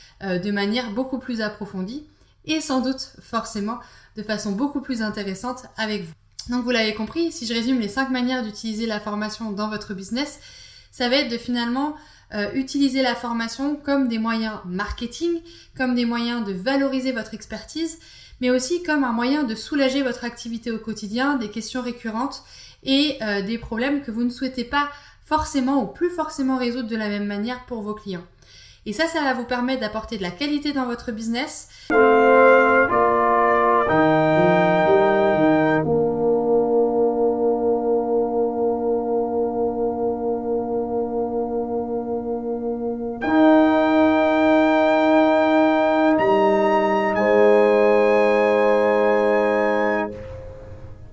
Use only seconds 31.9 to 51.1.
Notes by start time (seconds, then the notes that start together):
31.90 A3 C4 C5 F5
32.88 A#3 F4 A#4 D5
33.88 D#3 D#4 G5
34.35 F3
34.85 G3
35.33 D#3
35.83 A#3 D4 F5
43.21 D#4 G5
46.17 G3 A#5
47.14 G#3 C5 G#5